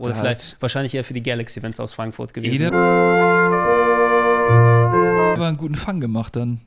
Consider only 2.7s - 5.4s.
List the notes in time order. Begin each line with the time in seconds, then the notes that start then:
2.70 F3 C4 A4 F5
3.19 F4
3.51 D5
3.64 A#3 A#4
4.48 A#2
4.91 F3 A4 C5
5.15 D#4